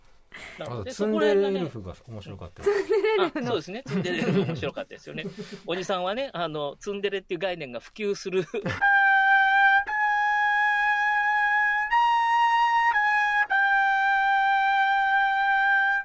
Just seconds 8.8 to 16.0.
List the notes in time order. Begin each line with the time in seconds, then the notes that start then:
8.80 G5
9.86 G#5
11.90 A#5
12.93 G#5
13.49 G5